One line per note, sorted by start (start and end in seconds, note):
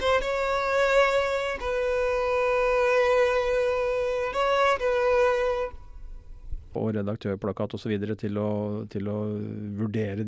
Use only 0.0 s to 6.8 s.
0.00 0.20 C5
0.20 1.58 C#5
1.60 4.33 B4
4.33 4.78 C#5
4.79 5.70 B4